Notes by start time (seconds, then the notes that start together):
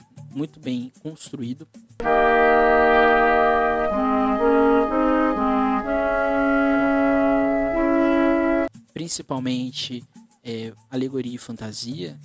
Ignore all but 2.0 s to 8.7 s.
2.00 D#3 A#3 G4 D#5
3.88 G#3 C4 G#4
4.38 A#3 C#4
4.86 C4 D#4
5.34 G#3 C4
5.83 C#4 E5
6.78 C#3
7.71 C#4 E4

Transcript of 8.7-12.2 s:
principalmente é, alegoria e fantasia.